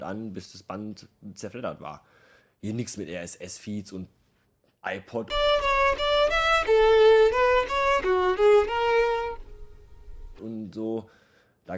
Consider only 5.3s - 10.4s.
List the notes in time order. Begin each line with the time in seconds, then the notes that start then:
5.30 D5
5.61 C#5
5.98 D5
6.30 E5
6.66 A4
7.31 B4
7.68 C#5
8.03 F#4
8.37 G#4
8.67 A#4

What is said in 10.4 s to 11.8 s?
und so. Da